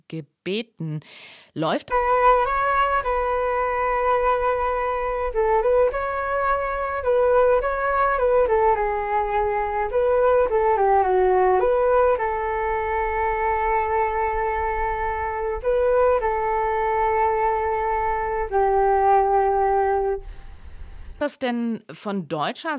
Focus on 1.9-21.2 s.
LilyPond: \new Staff \with { instrumentName = "flute" } { \time 4/4 \tempo 4 = 105 b'4 cis''4 b'2~ | b'2 a'8 b'8 cis''4~ | cis''4 b'4 cis''4 b'8 a'8 | gis'2 b'4 a'8 g'8 |
fis'4 b'4 a'2~ | a'1 | b'4 a'2.~ | a'4 g'2. | }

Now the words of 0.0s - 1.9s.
gebeten. Läuft